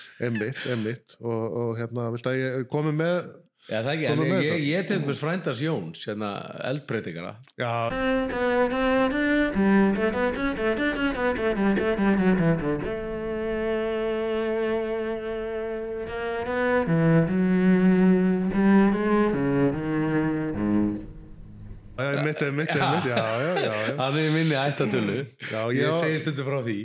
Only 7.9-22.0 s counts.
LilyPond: \new Staff \with { instrumentName = "cello" } { \time 4/4 \tempo 4 = 147 c'4 b4 c'4 d'4 | g4 a8 b8 cis'8 a8 d'8 cis'8 | b8 a8 g8 a8 g8 fis8 e8 d8 | a1~ |
a1 | ais4 b4 e4 fis4~ | fis2 g4 gis4 | cis4 dis2 gis,4 | }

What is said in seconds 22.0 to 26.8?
emmitt, emmitt, emmitt já, já, já, já. hann er minni ættatölu Já, ég ég- segi stundu frá því.